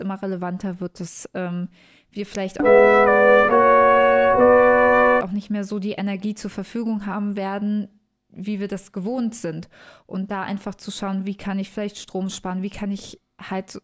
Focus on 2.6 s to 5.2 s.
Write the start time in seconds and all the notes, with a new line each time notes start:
2.60 G#3 B3 B4 E5
3.06 D5
3.48 A#3 F#4 C#5
4.34 B3 B4 D5